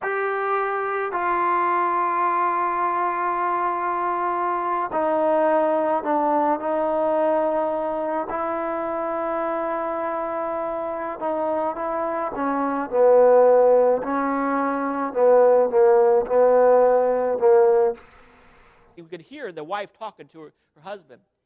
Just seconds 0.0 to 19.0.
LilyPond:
\new Staff \with { instrumentName = "trombone" } { \time 4/4 \tempo 4 = 107 g'2 f'2~ | f'1~ | f'8. dis'2 d'4 dis'16~ | dis'2~ dis'8. e'4~ e'16~ |
e'1 | dis'4 e'4 cis'4 b4~ | b4 cis'2 b4 | ais4 b2 ais4 | }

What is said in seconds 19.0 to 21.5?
And he could hear the wife talking to her, her husband.